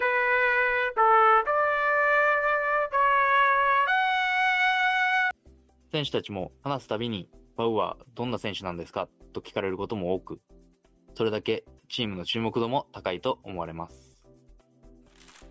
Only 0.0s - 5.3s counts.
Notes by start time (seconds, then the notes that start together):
0.00 B4
0.96 A4
1.46 D5
2.91 C#5
3.86 F#5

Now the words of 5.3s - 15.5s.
選手たちも話すたびに、バウアーどんな選手なんですか？と聞かれることも多く、それだけチームの注目度も高いと思われます。